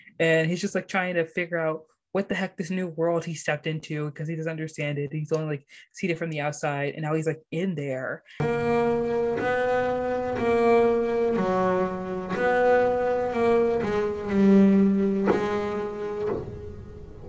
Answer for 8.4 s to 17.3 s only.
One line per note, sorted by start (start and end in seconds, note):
8.40 9.38 A#3
9.39 10.37 B3
10.38 11.36 A#3
11.36 12.34 F#3
12.36 13.32 B3
13.32 13.81 A#3
13.82 14.29 G#3
14.29 15.28 G3
15.30 16.28 G#3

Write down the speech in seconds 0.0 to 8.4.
and he's just like trying to figure out what the heck this new world he stepped into because he doesn't understand it. He's only like seen it from the outside and now he's like in there.